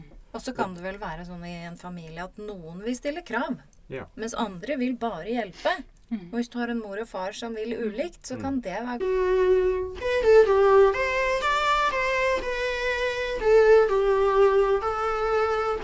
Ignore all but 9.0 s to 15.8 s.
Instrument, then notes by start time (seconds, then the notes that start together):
viola
9.00 F#4
10.00 B4
10.23 A4
10.46 G4
10.93 C5
11.41 D5
11.91 C5
12.42 B4
13.40 A4
13.88 G4
14.81 A4